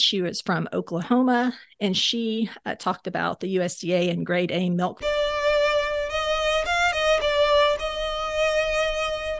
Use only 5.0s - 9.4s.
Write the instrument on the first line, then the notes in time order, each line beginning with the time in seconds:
violin
5.02 D5
6.09 D#5
6.65 F5
6.92 D#5
7.21 D5
7.79 D#5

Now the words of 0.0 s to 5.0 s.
She was from Oklahoma, and she uh, talked about the USDA and grade A milk